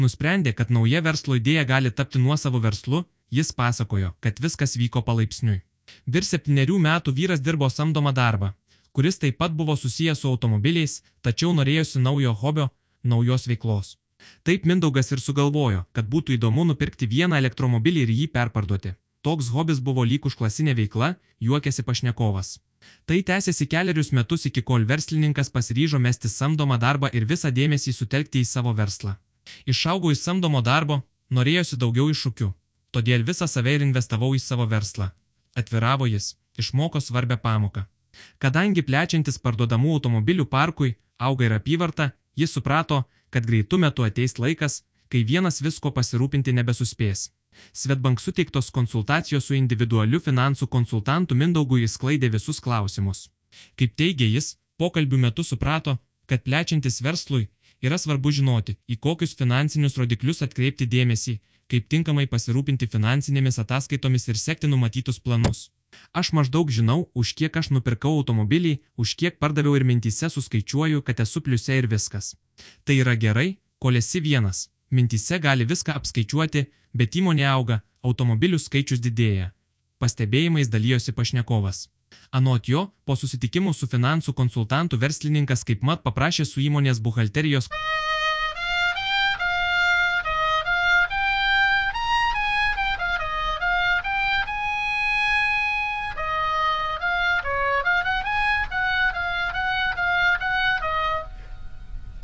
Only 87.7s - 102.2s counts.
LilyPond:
\new Staff \with { instrumentName = "oboe" } { \time 4/4 \tempo 4 = 142 dis''2 f''4 g''4 | f''2 dis''4 f''4 | g''2 ais''4 gis''4 | g''8 f''8 dis''4 f''4 g''4 |
gis''1 | dis''2 f''4 cis''4 | f''8 fis''8 gis''4 fis''4 f''4 | fis''4 f''4 fis''4 dis''4 | }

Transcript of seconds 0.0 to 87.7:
nusprendė, kad nauja verslo idėja gali tapti nuosavo verslu, jis pasakojo, kad viskas vyko palaipsniui. Vir septyniarių metų vyras dirbo samdomą darbą, kuris taip pat buvo susijęs su automobiliais, tačiau norėjosi naujo hobio, naujos veiklos. Taip Mindaugas ir sugalvojo, kad būtų įdomu nupirkti vieną elektromobilį ir jį perparduoti. Toks hobis buvo lyg užklasinė veikla, juokėsi pašnekovas. Tai tęsėsi keliarius metus iki kol verslininkas pasiryžo mesti samdomą darbą ir visą dėmesį sutelkti į savo verslą. Išaugau iš samdomo darbo, norėjosi daugiau iššūkių, todėl visą save ir investavau į savo verslą atviravo jis, išmoko svarbę pamoką. Kadangi plečiantis parduodamų automobilių parkui auga ir apyvarta, jis suprato, kad greitų metų ateis laikas, kai vienas visko pasirūpinti nebesuspės. Svetbank suteiktos konsultacijos su individualiu finansų konsultantu Mindaugu įsklaidė visus klausimus. Kaip teigia jis, pokalbių metu suprato, kad plečiantis verslui yra svarbu žinoti, į kokius finansinius rodiklius atkreipti dėmesį, kaip tinkamai pasirūpinti finansinėmis ataskaitomis ir sekti numatytus planus. Aš maždaug žinau, už kiek aš nupirkau automobilį, už kiek pardaviau ir mintise suskaičiuoju, kad esu pliuse ir viskas. Tai yra gerai, kol esi vienas. Mintise gali viską apskaičiuoti, bet įmonė auga, automobilių skaičius didėja. Pastebėjimais dalyjosi pašnekovas. Anot jo, po susitikimų su finansų konsultantų verslininkas kaip mat paprašė su įmonės buhalterijos